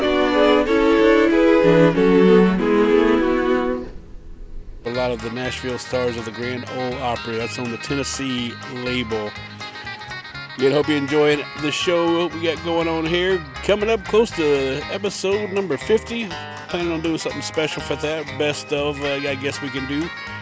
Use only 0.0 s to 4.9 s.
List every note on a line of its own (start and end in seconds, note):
0.00 0.67 B3
0.00 0.66 D4
0.00 0.32 F#4
0.00 0.64 D5
0.33 0.65 G#4
0.65 0.99 C#4
0.65 1.62 E4
0.65 1.29 A4
0.65 1.30 C#5
0.99 1.30 D4
1.30 1.62 E4
1.30 1.94 G#4
1.30 1.95 B4
1.62 1.95 E3
1.62 1.92 D4
1.92 2.59 F#3
1.92 2.24 C#4
1.92 2.57 F#4
1.92 2.59 A4
2.27 2.43 B3
2.44 2.57 A3
2.57 2.89 G#3
2.57 3.84 B3
2.57 3.85 E4
2.57 3.20 G#4
2.89 3.18 A3
3.18 3.82 B3
3.18 3.84 F#4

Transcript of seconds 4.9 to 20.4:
a lot of the Nashville stars of the Grand Ole Opry. That's on the Tennessee label. Good. Hope you enjoying the show we got going on here. Coming up close to episode number 50. Planning on doing something special for that. Best of, uh, I guess we can do